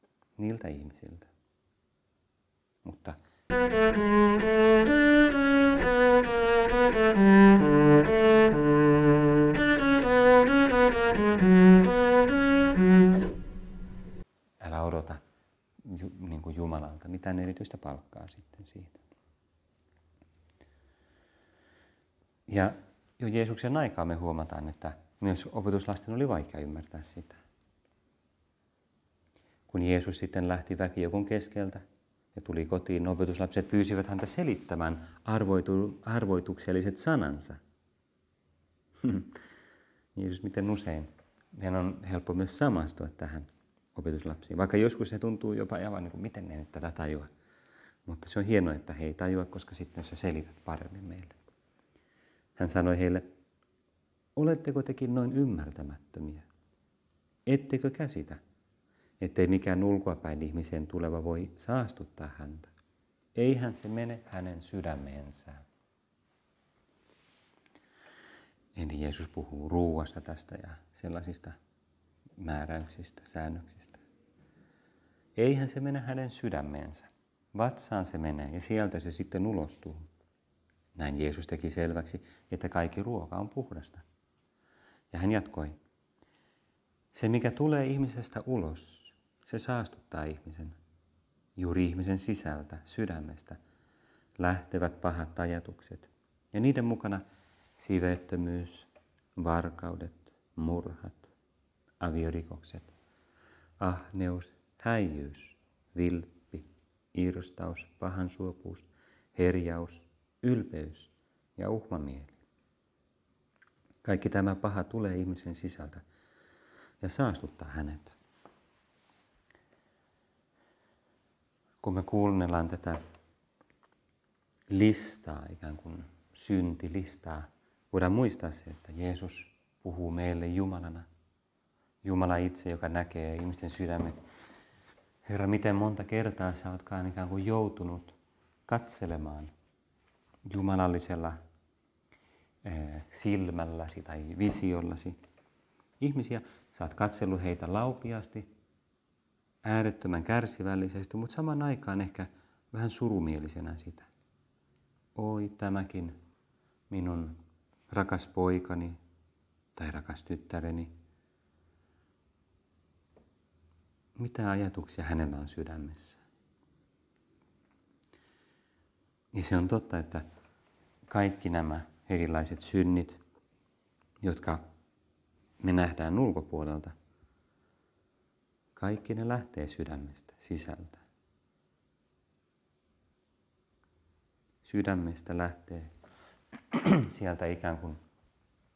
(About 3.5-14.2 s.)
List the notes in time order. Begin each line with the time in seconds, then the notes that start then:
3.50 B3
3.71 A3
3.94 G#3
4.41 A3
4.86 D4
5.32 C#4
5.82 B3
6.24 A#3
6.69 B3
6.93 A3
7.15 G3
7.59 D3
8.06 A3
8.52 D3
9.57 D4
9.79 C#4
10.02 B3
10.47 C#4
10.70 B3
10.92 A#3
11.15 G#3
11.40 F#3
11.85 B3
12.28 C#4
12.75 F#3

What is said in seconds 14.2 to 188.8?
älä odota niin kuin Jumalalta mitään erityistä palkkaa sitten siitä. Ja jo Jeesuksen aikaa me huomataan, että myös opetuslasten oli vaikea ymmärtää sitä. Kun Jeesus sitten lähti väkijoukon keskeltä ja tuli kotiin, opetuslapset pyysivät häntä selittämään arvoitu, arvoitukselliset sanansa. Jeesus miten usein. Meidän on helppo myös samastua tähän opetuslapsiin. Vaikka joskus se tuntuu jopa aivan niin kuin, miten ne nyt tätä tajua. Mutta se on hienoa, että he ei tajua, koska sitten se selität paremmin meille. Hän sanoi heille, oletteko tekin noin ymmärtämättömiä? Ettekö käsitä, ettei mikään ulkoapäin ihmisen tuleva voi saastuttaa häntä? Eihän se mene hänen sydämeensä. Eli Jeesus puhuu ruuasta tästä ja sellaisista määräyksistä, säännöksistä. Eihän se mene hänen sydämeensä. Vatsaan se menee ja sieltä se sitten ulostuu. Näin Jeesus teki selväksi, että kaikki ruoka on puhdasta. Ja hän jatkoi, se mikä tulee ihmisestä ulos, se saastuttaa ihmisen. Juuri ihmisen sisältä, sydämestä, lähtevät pahat ajatukset. Ja niiden mukana siveettömyys, varkaudet, murhat, aviorikokset, ahneus, häijyys, vilppi, irstaus, pahansuopuus, herjaus, ylpeys ja uhmamieli. Kaikki tämä paha tulee ihmisen sisältä ja saastuttaa hänet. Kun me kuunnellaan tätä listaa, ikään kuin syntilistaa, voidaan muistaa se, että Jeesus puhuu meille Jumalana. Jumala itse, joka näkee ihmisten sydämet. Herra, miten monta kertaa sä ootkaan ikään kuin joutunut katselemaan jumalallisella eh, silmälläsi tai visiollasi ihmisiä. Sä oot katsellut heitä laupiasti, äärettömän kärsivällisesti, mutta saman aikaan ehkä vähän surumielisenä sitä. Oi tämäkin minun rakas poikani tai rakas tyttäreni. Mitä ajatuksia hänellä on sydämessä? Ja se on totta, että kaikki nämä erilaiset synnit, jotka me nähdään ulkopuolelta, kaikki ne lähtee sydämestä sisältä. Sydämestä lähtee sieltä ikään kuin